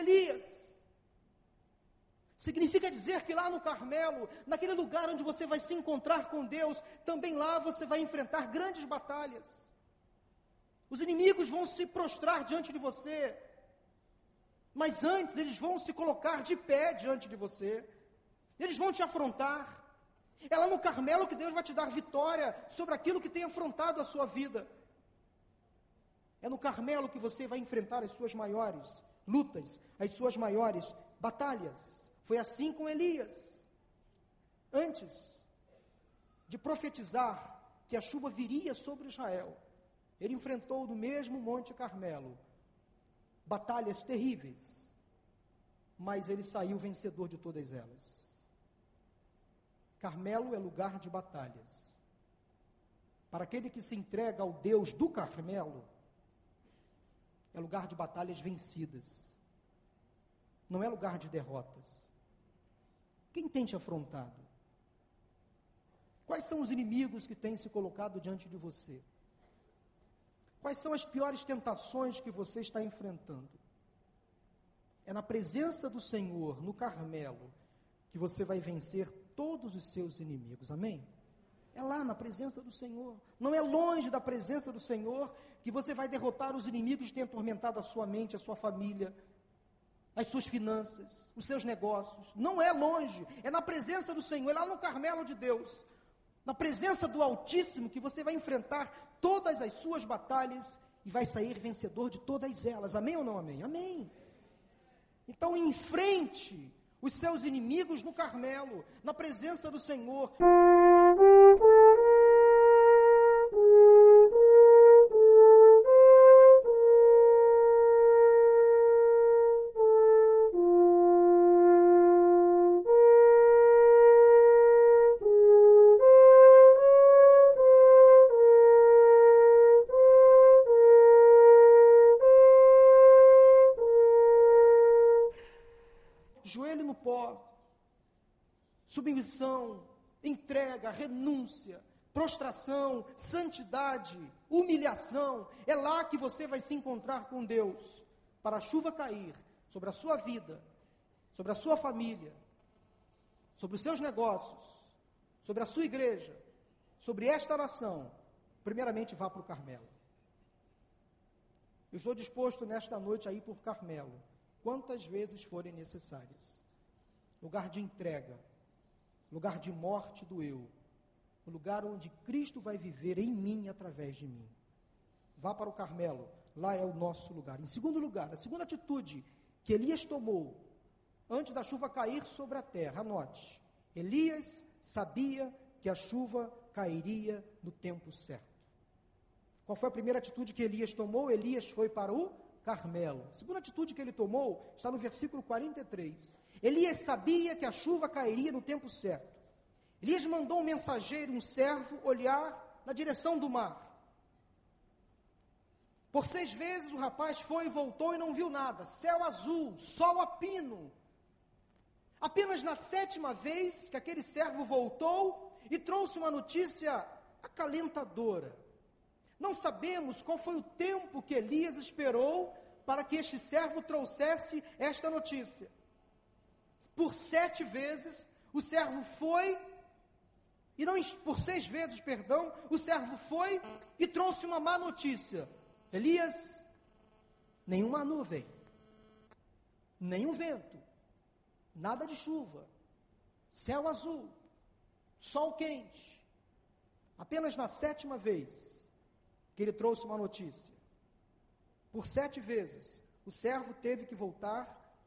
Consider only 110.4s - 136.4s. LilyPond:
\new Staff \with { instrumentName = "horn" } { \time 4/4 \tempo 4 = 77 f'4 g'8 a'8 ais'2 | gis'4 ais'4 a'4 c''4 | ais'1 | a'4 f'2. |
ais'2. gis'4 | c''4 cis''4 c''4 ais'4~ | ais'4 c''4 ais'2 | c''2 ais'2 | }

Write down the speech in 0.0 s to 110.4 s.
Elias. Significa dizer que lá no Carmelo, naquele lugar onde você vai se encontrar com Deus, também lá você vai enfrentar grandes batalhas. Os inimigos vão se prostrar diante de você, mas antes eles vão se colocar de pé diante de você, eles vão te afrontar. É lá no Carmelo que Deus vai te dar vitória sobre aquilo que tem afrontado a sua vida. É no Carmelo que você vai enfrentar as suas maiores lutas, as suas maiores batalhas. Foi assim com Elias. Antes de profetizar que a chuva viria sobre Israel, ele enfrentou no mesmo Monte Carmelo batalhas terríveis, mas ele saiu vencedor de todas elas. Carmelo é lugar de batalhas. Para aquele que se entrega ao Deus do Carmelo, é lugar de batalhas vencidas. Não é lugar de derrotas. Quem tem te afrontado? Quais são os inimigos que têm se colocado diante de você? Quais são as piores tentações que você está enfrentando? É na presença do Senhor, no Carmelo, que você vai vencer todos os seus inimigos. Amém? É lá na presença do Senhor. Não é longe da presença do Senhor que você vai derrotar os inimigos que têm atormentado a sua mente, a sua família, as suas finanças, os seus negócios. Não é longe, é na presença do Senhor, é lá no Carmelo de Deus, na presença do Altíssimo, que você vai enfrentar todas as suas batalhas e vai sair vencedor de todas elas. Amém ou não amém? Amém. Então, enfrente os seus inimigos no Carmelo, na presença do Senhor,